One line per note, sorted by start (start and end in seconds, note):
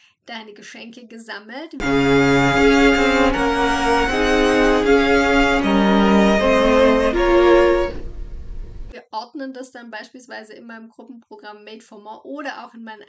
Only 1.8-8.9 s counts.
1.80 2.57 C#3
1.80 4.10 C#4
1.80 3.32 G#4
1.80 3.32 F5
2.57 2.95 C#4
2.95 3.33 C4
3.32 4.07 A#3
3.32 4.08 A#4
3.32 4.84 F#5
4.07 4.83 C4
4.07 4.86 D#4
4.07 5.62 G#4
4.83 5.59 C#4
4.83 6.37 C#4
4.83 5.61 F5
5.62 6.38 G3
5.62 6.39 A#4
5.62 7.14 D#5
6.38 7.13 A3
6.38 7.12 C4
6.38 7.13 C5
7.12 7.89 A#3
7.12 7.88 F4
7.12 7.89 A#4
7.12 7.92 C#5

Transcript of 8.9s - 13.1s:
Wir ordnen das dann beispielsweise in meinem Gruppenprogramm Made for More oder auch in meinem